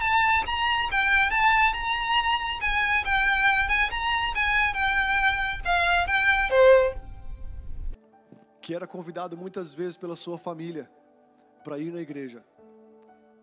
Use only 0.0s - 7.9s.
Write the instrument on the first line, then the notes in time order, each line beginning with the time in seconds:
violin
0.00 A5
0.46 A#5
0.91 G5
1.30 A5
1.73 A#5
2.61 G#5
3.05 G5
3.68 G#5
3.90 A#5
4.35 G#5
4.73 G5
5.64 F5
6.06 G5
6.50 C5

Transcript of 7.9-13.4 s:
que era convidado muitas vezes pela sua família para ir na igreja.